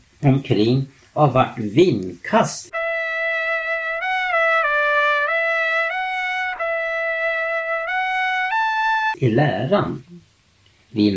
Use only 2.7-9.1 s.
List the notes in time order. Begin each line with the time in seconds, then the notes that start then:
2.73 E5
4.01 F#5
4.32 E5
4.63 D5
5.27 E5
5.90 F#5
6.59 E5
7.87 F#5
8.50 A5